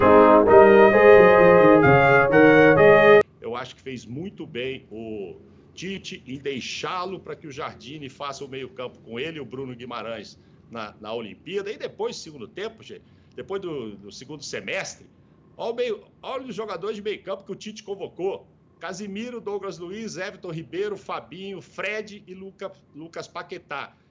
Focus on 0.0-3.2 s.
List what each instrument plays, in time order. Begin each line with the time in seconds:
0.00 tuba G#3, trombone C4, horn D#4, trumpet G#4
0.44 tuba G3, trombone D#4, horn A#4, trumpet D#5
0.91 tuba G#3, trombone G#4, horn C5
1.17 tuba F#3
1.38 tuba F3
1.59 tuba D#3
1.81 tuba C#3, horn C#5, trumpet F5
2.29 tuba D#3, trombone A#4, trumpet F#5
2.76 tuba G#3, trombone G#4, trumpet D#5